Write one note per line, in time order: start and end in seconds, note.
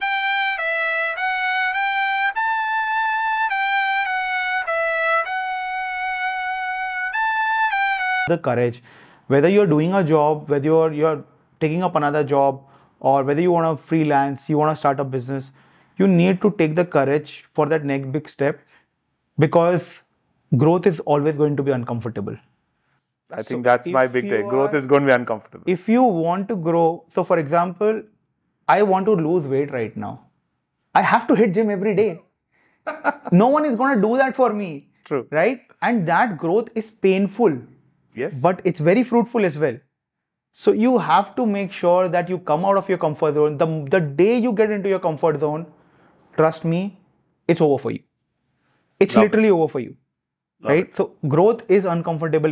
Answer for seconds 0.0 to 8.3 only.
0.01 0.57 G5
0.57 1.16 E5
1.16 1.73 F#5
1.73 2.31 G5
2.35 3.50 A5
3.50 4.05 G5
4.05 4.64 F#5
4.66 5.24 E5
5.25 7.12 F#5
7.12 7.71 A5
7.71 7.99 G5
7.99 8.27 F#5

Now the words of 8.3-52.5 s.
the courage. Whether you're doing a job, whether you're you're taking up another job, or whether you want to freelance, you want to start a business, you need to take the courage for that next big step because growth is always going to be uncomfortable. I think So that's my big take. Growth is going to be uncomfortable. If you want to grow, so for example, I want to lose weight right now. I have to hit gym every day. no one is going to do that for me. True. Right? And that growth is painful, Yes. but it's very fruitful as well. So you have to make sure that you come out of your comfort zone. The, the day you get into your comfort zone, trust me, it's over for you. It's Love it. literally over for you. Love right? So growth is uncomfortable